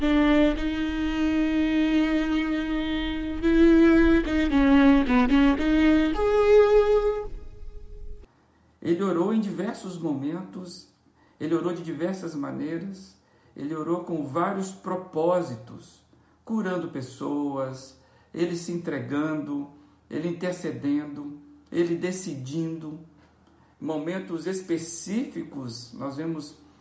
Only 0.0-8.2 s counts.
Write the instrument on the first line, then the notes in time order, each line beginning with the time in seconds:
viola
0.00 D4
0.57 D#4
3.42 E4
4.25 D#4
4.50 C#4
5.07 B3
5.29 C#4
5.58 D#4
6.14 G#4